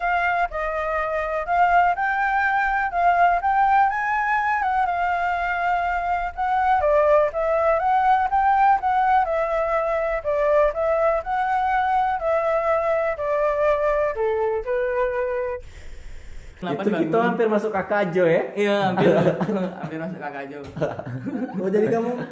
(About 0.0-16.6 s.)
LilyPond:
\new Staff \with { instrumentName = "flute" } { \time 4/4 \tempo 4 = 123 f''4 dis''2 f''4 | g''2 f''4 g''4 | gis''4. fis''8 f''2~ | f''4 fis''4 d''4 e''4 |
fis''4 g''4 fis''4 e''4~ | e''4 d''4 e''4 fis''4~ | fis''4 e''2 d''4~ | d''4 a'4 b'2 | }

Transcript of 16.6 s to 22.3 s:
8 Itu kita hampir masuk kakak aja ya. iya hampir hampir masuk kakak aja Oh jadi kamu